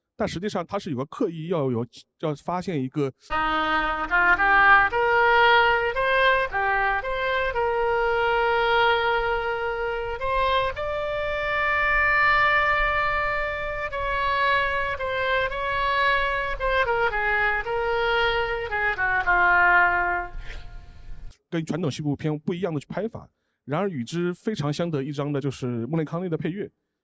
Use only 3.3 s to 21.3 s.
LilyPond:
\new Staff \with { instrumentName = "oboe" } { \time 4/4 \tempo 4 = 113 dis'4. f'8 g'4 ais'4~ | ais'4 c''4 g'4 c''4 | ais'1~ | ais'4 c''4 d''2~ |
d''1 | cis''2 c''4 cis''4~ | cis''4 c''8 ais'8 gis'4 ais'4~ | ais'4 gis'8 fis'8 f'2 | }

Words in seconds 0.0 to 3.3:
但实际上他是有个刻意要有要发现一个